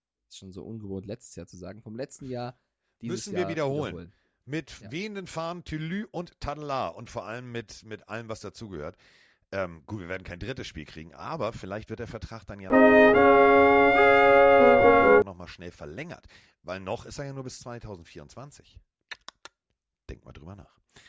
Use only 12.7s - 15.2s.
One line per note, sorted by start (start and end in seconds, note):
12.70 13.12 C4
12.70 13.13 D#4
12.70 13.96 G#4
12.70 13.14 D#5
13.13 13.94 C#4
13.13 14.59 C#4
13.13 15.22 F5
13.94 14.78 G#4
13.94 15.01 C#5
14.59 14.80 B3
14.81 15.02 A#3
14.81 15.22 C#4
15.01 15.22 G#3
15.01 15.22 B4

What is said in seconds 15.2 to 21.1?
nochmal schnell verlängert, weil noch ist er ja nur bis 2024. Denk mal drüber nach.